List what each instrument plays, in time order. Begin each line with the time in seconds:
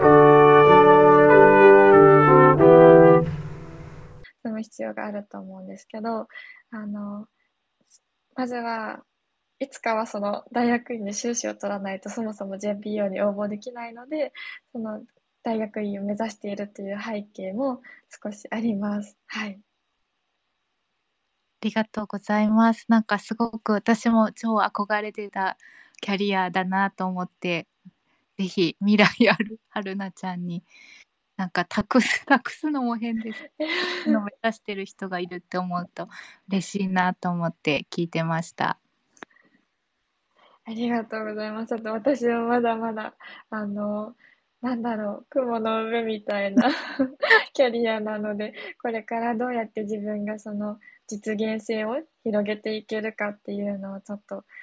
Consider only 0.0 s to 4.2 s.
0.00 tuba D3, trombone F#4, horn A4, trumpet D5
0.65 tuba F#3, trombone D4
1.28 tuba G3, trumpet B4
1.59 horn G4
1.92 tuba D3, trumpet A4
2.25 trombone C4, horn F#4
2.57 tuba E3, trombone B3, horn E4, trumpet G4